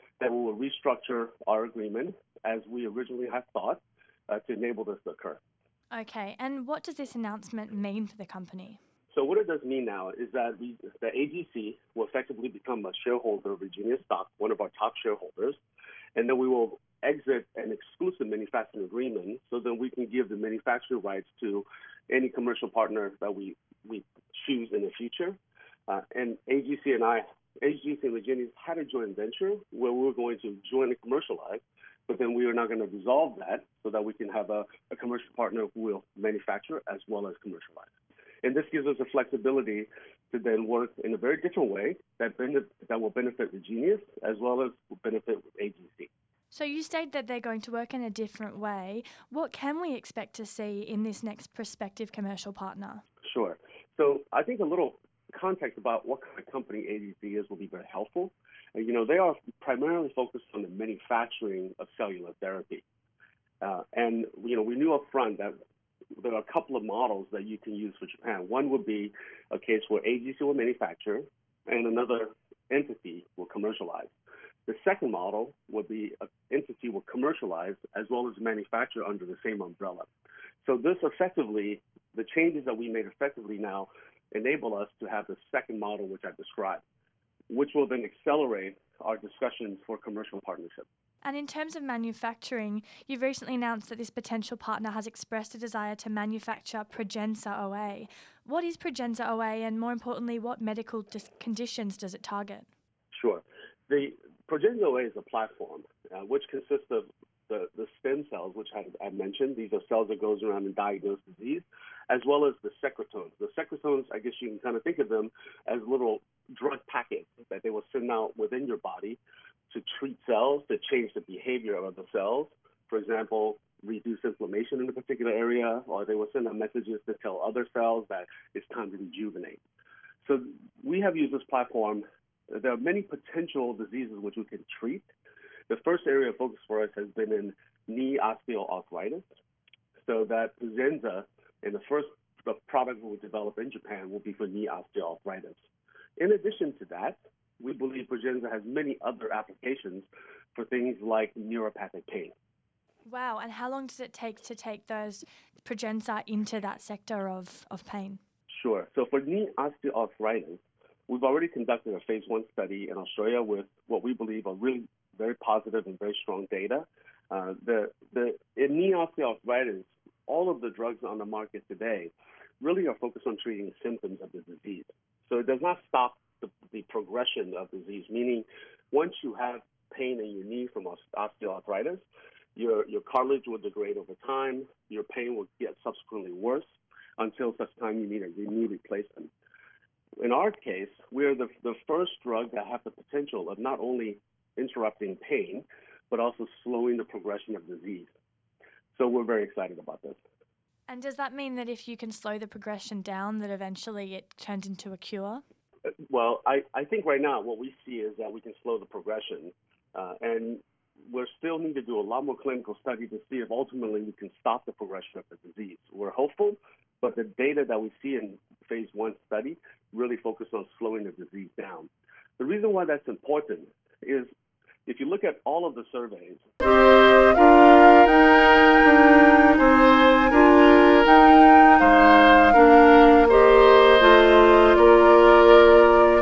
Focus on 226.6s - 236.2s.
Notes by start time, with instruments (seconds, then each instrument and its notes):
226.60 bassoon C4, clarinet G4, oboe C5, flute D#5
227.34 bassoon D4, clarinet F4, oboe A#4, flute F5
228.06 bassoon D#4, clarinet D#4, flute G5
228.84 bassoon D4
229.56 bassoon C4, oboe C5, flute G#5
230.30 bassoon D4, clarinet F4, oboe A#4
231.04 clarinet D#4, bassoon D#4, flute G5
231.79 bassoon G#3, oboe C5, flute F5
232.53 bassoon A#3, clarinet D4, oboe A#4
233.29 clarinet G4, oboe C5, flute D#5
234.00 bassoon A3, clarinet F4
234.75 bassoon A#3, oboe A#4, flute D5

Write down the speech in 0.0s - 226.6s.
that we will restructure our agreement as we originally had thought uh, to enable this to occur. Okay, and what does this announcement mean for the company? So what it does mean now is that we, the AGC will effectively become a shareholder of Regeneus stock, one of our top shareholders, and then we will exit an exclusive manufacturing agreement so then we can give the manufacturing rights to any commercial partner that we, we choose in the future. Uh, and AGC and I, AGC and Regeneus had a joint venture where we were going to jointly commercialize, but then we are now going to dissolve that so that we can have a, a commercial partner who will manufacture as well as commercialize. And this gives us the flexibility to then work in a very different way that, that will benefit Regeneus as well as will benefit AGC. So you state that they're going to work in a different way. What can we expect to see in this next prospective commercial partner? Sure. So I think a little context about what kind of company AGC is will be very helpful. You know, they are primarily focused on the manufacturing of cellular therapy. Uh, and, you know, we knew up front that there are a couple of models that you can use for Japan. One would be a case where AGC will manufacture and another entity will commercialize. The second model would be an entity will commercialize as well as manufacture under the same umbrella. So this effectively, the changes that we made effectively now enable us to have the second model which I described, which will then accelerate our discussions for commercial partnership. And in terms of manufacturing, you've recently announced that this potential partner has expressed a desire to manufacture Progenza OA. What is Progenza OA, and more importantly, what medical dis- conditions does it target? Sure. The Progenza OA is a platform uh, which consists of the, the stem cells, which I, I mentioned. These are cells that goes around and diagnose disease, as well as the secretomes. The secretomes, I guess you can kind of think of them as little drug packets that they will send out within your body to treat cells, to change the behavior of the cells. For example, reduce inflammation in a particular area, or they will send out messages to tell other cells that it's time to rejuvenate. So we have used this platform. There are many potential diseases which we can treat. The first area of focus for us has been in knee osteoarthritis. So that Progenza, and the first product we develop in Japan will be for knee osteoarthritis. In addition to that, we believe Progenza has many other applications for things like neuropathic pain. Wow, and how long does it take to take those Progenza into that sector of, of pain? Sure. So for knee osteoarthritis, we've already conducted a phase one study in Australia with what we believe are really very positive and very strong data. Uh, the the in knee osteoarthritis, all of the drugs on the market today really are focused on treating symptoms of the disease. So it does not stop the, the progression of disease, meaning once you have pain in your knee from osteoarthritis, your, your cartilage will degrade over time, your pain will get subsequently worse until such time you need a knee replacement. In our case, we're the, the first drug that have the potential of not only interrupting pain, but also slowing the progression of disease. So we're very excited about this. And does that mean that if you can slow the progression down, that eventually it turns into a cure? Well, I, I think right now what we see is that we can slow the progression, uh, and we still need to do a lot more clinical study to see if ultimately we can stop the progression of the disease. We're hopeful, but the data that we see in phase one study really focus on slowing the disease down. The reason why that's important is if you look at all of the surveys,